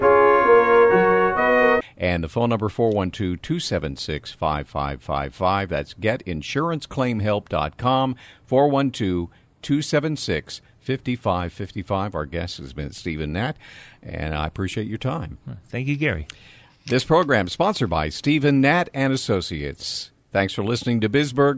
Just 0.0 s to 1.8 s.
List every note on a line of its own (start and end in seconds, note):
0.00 0.45 C#4
0.00 0.89 F4
0.00 0.44 G#4
0.00 1.36 C#5
0.45 0.90 A#3
0.45 1.35 A#4
0.89 1.36 F#3
0.89 1.80 F#4
1.35 1.81 B3
1.35 1.57 B4
1.35 1.81 D#5
1.60 1.81 A#4